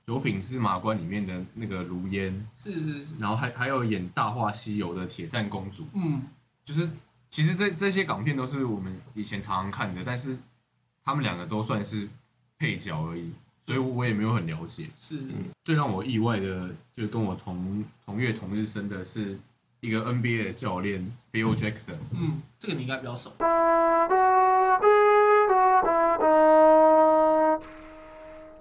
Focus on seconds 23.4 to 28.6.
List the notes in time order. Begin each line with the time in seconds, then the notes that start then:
23.40 E4
24.09 F#4
24.82 G#4
25.48 F#4
25.85 E4
26.21 D#4